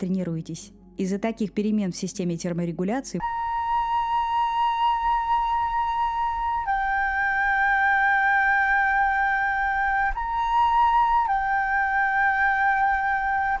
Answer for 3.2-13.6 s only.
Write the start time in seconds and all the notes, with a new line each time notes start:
3.20 A#5
6.66 G5
10.14 A#5
11.27 G5